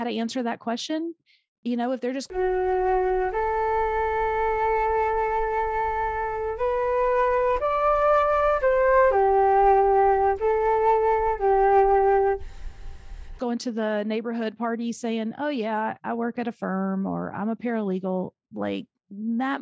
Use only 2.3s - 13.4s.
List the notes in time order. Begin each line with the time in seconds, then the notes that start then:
2.30 F#4
3.32 A4
6.57 B4
7.59 D5
8.61 C5
9.11 G4
10.40 A4
11.39 G4